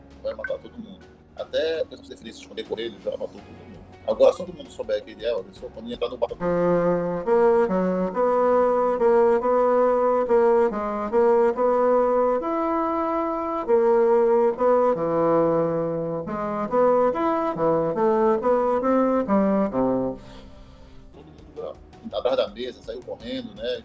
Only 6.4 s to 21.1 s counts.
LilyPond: \new Staff \with { instrumentName = "bassoon" } { \time 4/4 \tempo 4 = 140 f2 ais4 fis4 | b2 ais4 b4~ | b4 ais4 gis4 ais4 | b2 e'2~ |
e'4 ais2 b4 | e2. gis4 | b4 e'4 e4 a4 | b4 c'4 g4 c4 | }